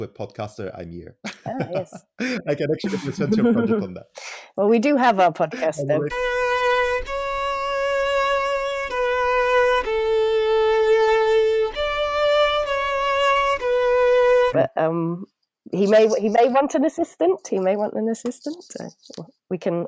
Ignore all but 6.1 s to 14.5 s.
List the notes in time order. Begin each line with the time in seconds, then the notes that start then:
6.10 B4
7.06 C#5
8.90 B4
9.84 A4
11.75 D5
12.65 C#5
13.60 B4